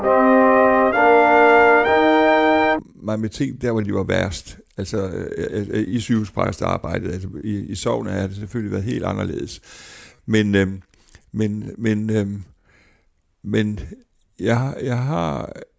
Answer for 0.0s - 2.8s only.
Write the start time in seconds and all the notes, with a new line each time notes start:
0.00 C4 G4 D#5
0.92 A#3 D4 A#4 F5
1.84 D#4 G5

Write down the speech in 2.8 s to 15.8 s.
mig med ting, der hvor de var værst. Altså, øh, øh, øh i sygehuspræstearbejdet, altså i, i sovne har det selvfølgelig været helt anderledes. Men, øhm, men, men, øhm, men jeg, jeg har,